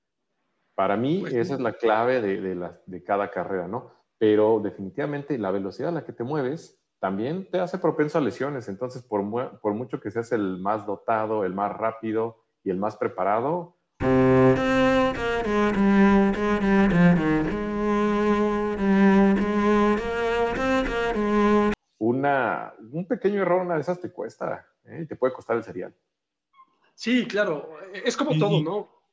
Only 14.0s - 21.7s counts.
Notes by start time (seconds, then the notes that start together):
14.02 C3
14.56 C4
15.15 A#3
15.44 G#3
15.75 G3
16.35 G#3
16.61 G3
16.92 F3
17.16 D#3
17.50 G#3
18.77 G3
19.39 G#3
19.97 A#3
20.56 C4
20.87 A#3
21.14 G#3